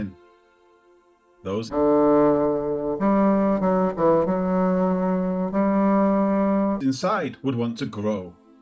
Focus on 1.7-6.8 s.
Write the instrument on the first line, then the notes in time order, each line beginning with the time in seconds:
bassoon
1.70 D3
2.99 G3
3.60 F#3
3.96 E3
4.25 F#3
5.51 G3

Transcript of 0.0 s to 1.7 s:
in. Those